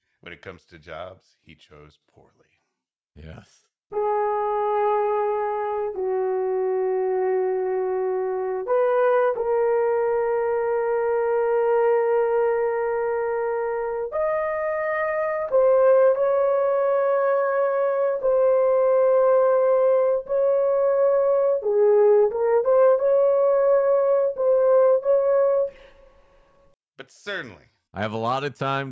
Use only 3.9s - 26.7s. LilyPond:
\new Staff \with { instrumentName = "horn" } { \time 4/4 \tempo 4 = 88 gis'2. fis'4~ | fis'2. b'4 | ais'1~ | ais'2. dis''4~ |
dis''4 c''4 cis''2~ | cis''4 c''2. | cis''2 gis'4 ais'8 c''8 | cis''2 c''4 cis''4 | }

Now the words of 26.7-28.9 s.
But certainly, I have a lot of time